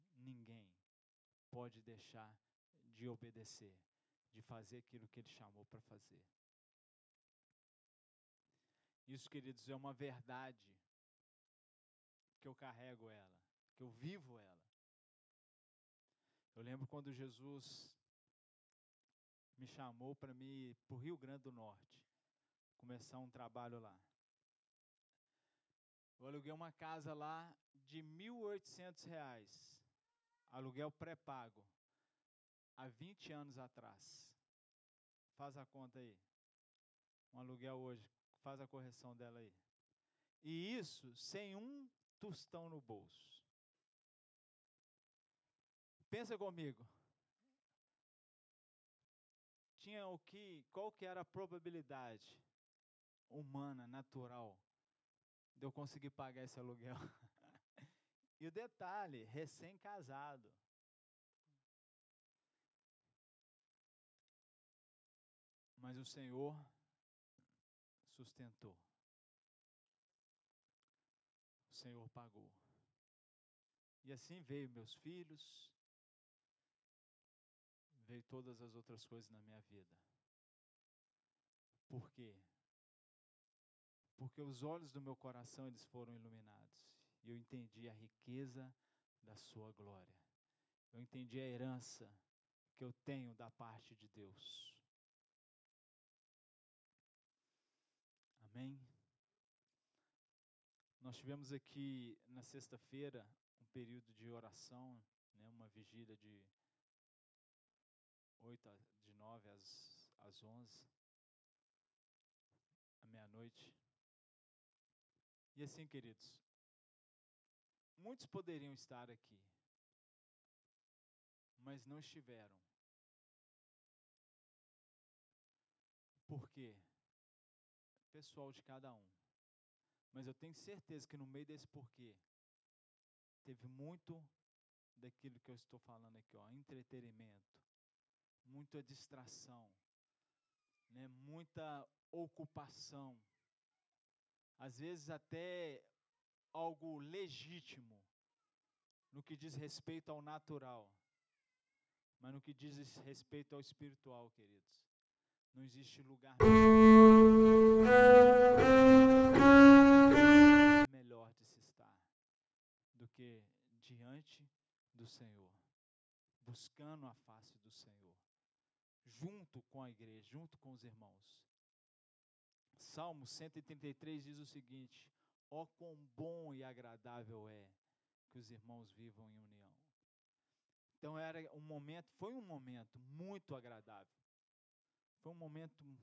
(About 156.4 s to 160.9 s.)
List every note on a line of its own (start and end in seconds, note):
156.42 157.85 A3
157.85 158.59 B3
158.61 159.35 C4
159.38 160.12 C#4
160.13 160.85 D4